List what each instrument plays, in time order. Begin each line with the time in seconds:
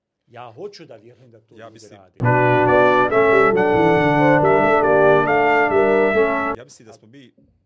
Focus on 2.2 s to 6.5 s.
2.20 tuba B2, trombone D4, horn F#4, trumpet B4
2.66 tuba B3, trumpet D5
3.09 tuba A3, trombone C#4, horn A4, trumpet E5
3.31 tuba G3
3.51 tuba F#3, trombone D4, trumpet F#5
3.74 tuba E3
3.96 tuba D3
4.18 horn C5
4.39 tuba G3, horn A#4, trumpet E5
4.61 tuba A3, horn A4
4.81 tuba A#3, horn G4, trumpet D5
5.26 tuba A3, horn A4, trumpet F5
5.69 tuba G3, horn A#4, trumpet E5
6.13 tuba A3, trombone C#4, horn A4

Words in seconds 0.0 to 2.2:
Ja hoću da vjerujem da to Ja ljudi mislim, rade.